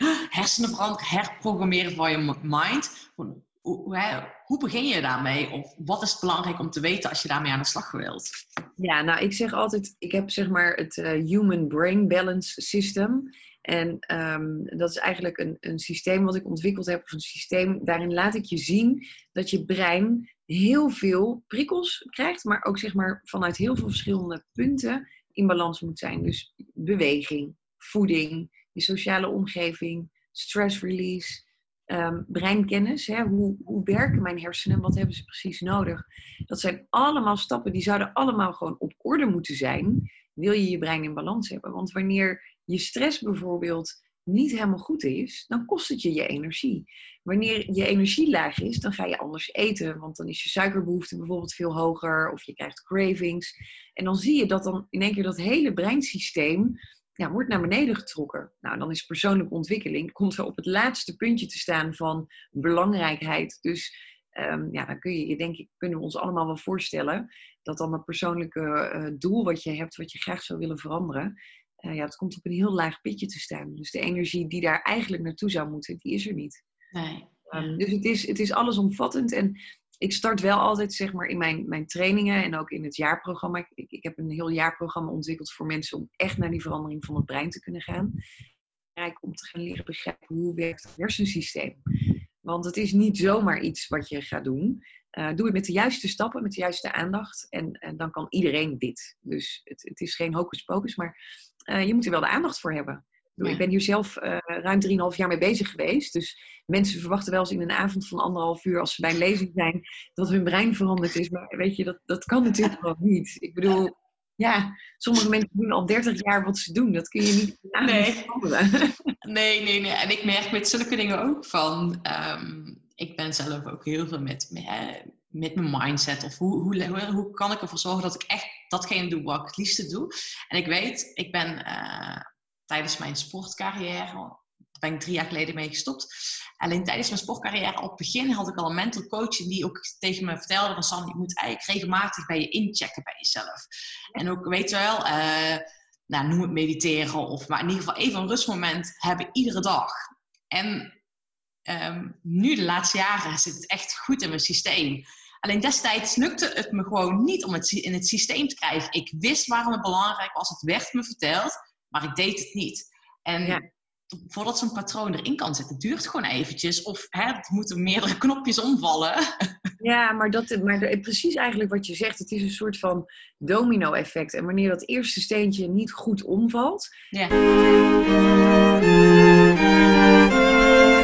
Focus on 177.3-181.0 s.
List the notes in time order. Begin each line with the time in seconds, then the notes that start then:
177.30 G#3 C4 D#4 G#4
178.06 G3 A#3 D#5
178.78 F3 F4 G#4 A5
179.55 G3 D#4 A#4 G5
179.92 D4
180.28 A3 C4 C5 F5